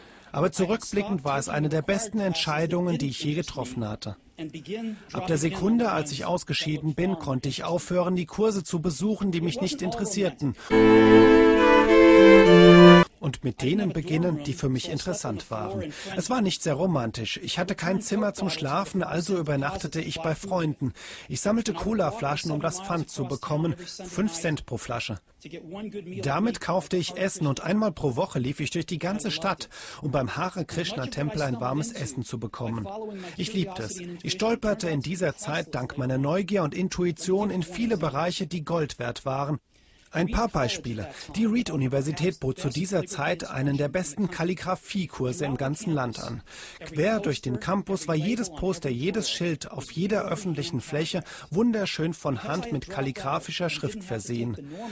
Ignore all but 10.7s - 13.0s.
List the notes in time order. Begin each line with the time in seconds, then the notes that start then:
10.70 A2 C4 E4 A4
11.26 A3
11.55 D4 B4
11.87 E4 A4 C5
12.16 G3
12.45 F3 F4 D5
12.76 B4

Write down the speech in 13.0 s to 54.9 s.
und mit denen beginnen, die für mich interessant waren. Es war nicht sehr romantisch. Ich hatte kein Zimmer zum Schlafen, also übernachtete ich bei Freunden. Ich sammelte Colaflaschen, um das Pfand zu bekommen, fünf Cent pro Flasche. Damit kaufte ich Essen und einmal pro Woche lief ich durch die ganze Stadt, um beim Hare Krishna Tempel ein warmes Essen zu bekommen. Ich liebte es. Ich stolperte in dieser Zeit dank meiner Neugier und Intuition in viele Bereiche, die Gold wert waren. Ein paar Beispiele. Die Reed-Universität bot zu dieser Zeit einen der besten Kalligraphiekurse im ganzen Land an. Quer durch den Campus war jedes Poster, jedes Schild auf jeder öffentlichen Fläche wunderschön von Hand mit kalligraphischer Schrift versehen.